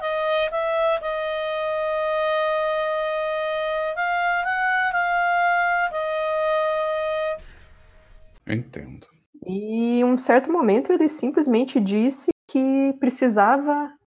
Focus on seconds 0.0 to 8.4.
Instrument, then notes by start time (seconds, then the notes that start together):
clarinet
0.00 D#5
0.51 E5
1.00 D#5
3.95 F5
4.44 F#5
4.92 F5
5.90 D#5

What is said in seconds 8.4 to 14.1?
Entendo. E em um certo momento ele simplesmente disse que precisava